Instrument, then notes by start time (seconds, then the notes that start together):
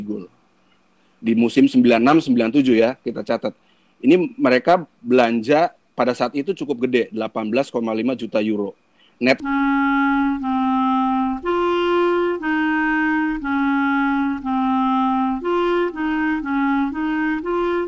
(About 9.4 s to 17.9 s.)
clarinet
9.40 C#4
10.39 C4
11.42 F4
12.39 D#4
13.40 C#4
14.42 C4
15.41 F4
15.91 D#4
16.41 C#4
16.90 D#4
17.41 F4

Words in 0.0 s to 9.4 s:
gol. Di musim 96 97 ya kita catat. Ini mereka belanja pada saat itu cukup gede 18,5 juta euro net